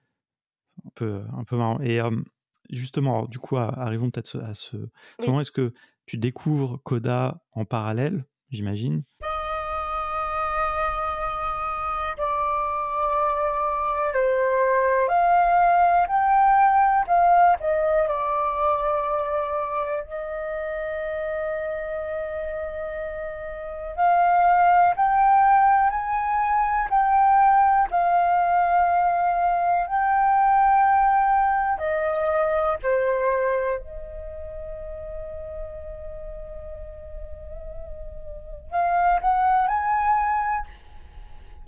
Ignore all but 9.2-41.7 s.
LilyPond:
\new Staff \with { instrumentName = "flute" } { \time 4/4 \tempo 4 = 61 dis''2. d''4~ | d''4 c''4 f''4 g''4 | f''8 dis''8 d''2 dis''4~ | dis''2. f''4 |
g''4 gis''4 g''4 f''4~ | f''4 g''2 dis''4 | c''4 dis''2.~ | dis''2 f''8 fis''8 gis''4 | }